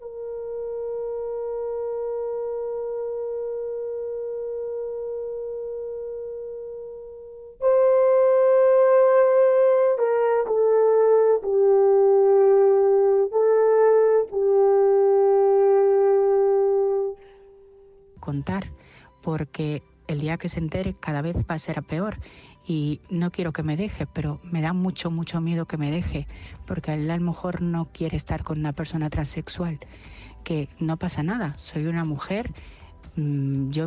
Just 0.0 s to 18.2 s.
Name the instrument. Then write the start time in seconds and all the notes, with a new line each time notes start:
horn
0.00 A#4
7.60 C5
9.98 A#4
10.46 A4
11.42 G4
13.31 A4
14.31 G4